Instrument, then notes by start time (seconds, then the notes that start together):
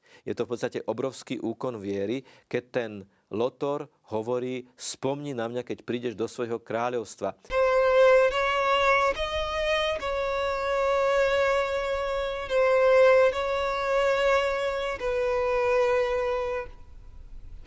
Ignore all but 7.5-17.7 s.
violin
7.50 C5
8.31 C#5
9.15 D#5
10.00 C#5
12.48 C5
13.32 C#5
14.99 B4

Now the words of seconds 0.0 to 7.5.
Je to v podstate obrovský úkon viery, keď ten Lotor hovorí, spomni na mňa, keď prídeš do svojho kráľovstva.